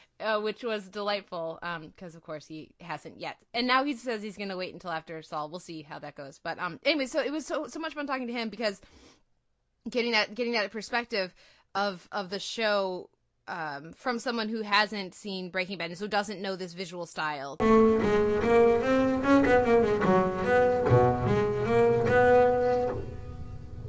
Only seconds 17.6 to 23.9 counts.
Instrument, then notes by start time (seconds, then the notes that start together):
double bass
17.60 A3
18.02 G#3
18.43 A#3
18.82 C4
19.23 C#4
19.45 B3
19.64 A#3
19.82 G#3
20.04 F#3
20.44 B3
20.89 B2
21.26 G#3
21.66 A#3
22.08 B3